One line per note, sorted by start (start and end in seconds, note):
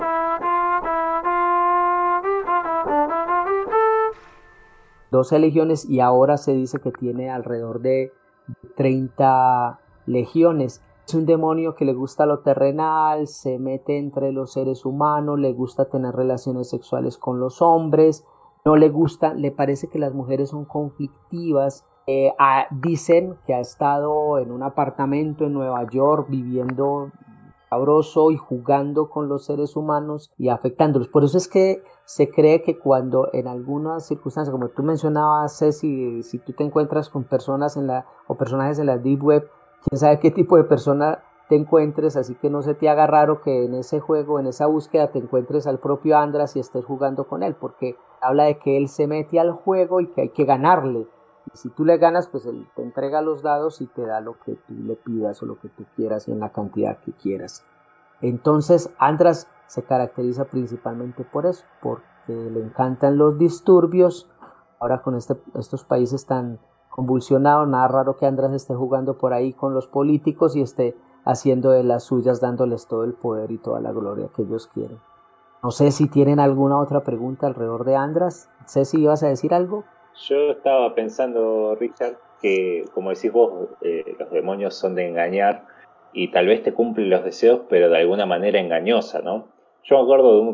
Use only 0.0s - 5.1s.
0.00 0.41 E4
0.41 0.82 F4
0.83 1.24 E4
1.24 2.23 F4
2.23 2.43 G4
2.46 2.64 F4
2.64 2.84 E4
2.88 3.08 D4
3.09 3.27 E4
3.27 3.45 F4
3.45 3.66 G4
3.71 4.12 A4